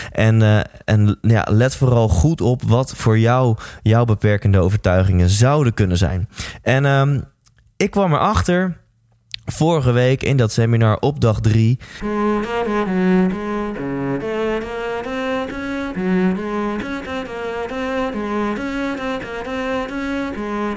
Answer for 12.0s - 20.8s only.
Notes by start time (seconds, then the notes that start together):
12.01 G#3
12.44 A#3
12.65 G#3
12.86 F#3
13.32 G#3
13.77 C#3
14.20 A3
14.62 A#3
15.04 C4
15.50 C#4
15.95 F#3
16.36 G#3
16.82 C#4
17.05 C4
17.26 A#3
17.69 C4
18.13 G#3
18.56 C#4
18.98 C4
19.23 A#3
19.45 C4
19.89 C#4
20.35 G#3